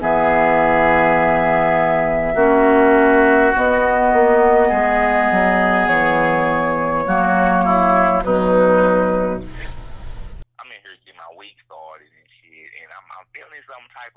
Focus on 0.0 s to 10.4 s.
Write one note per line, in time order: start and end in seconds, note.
0.00 2.35 E3
0.00 2.35 B3
0.00 2.34 G#4
0.00 3.54 E5
2.34 3.52 A#3
2.34 3.53 C#4
2.34 4.68 F#4
3.55 7.06 B3
3.55 4.12 B3
3.55 5.87 D#5
4.12 4.71 A#3
4.68 5.30 G#3
4.68 7.03 G#4
5.31 5.88 F#3
5.87 7.06 E3
5.87 8.22 C#5
7.06 8.23 F#3
7.06 8.23 A#3
7.06 7.64 F#4
7.64 8.23 E4
8.23 9.41 B2
8.23 9.42 F#3
8.23 9.42 D#4
8.23 9.41 B4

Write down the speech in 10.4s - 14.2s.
I'm in here getting my week started and shit, and I'm I'm feeling some type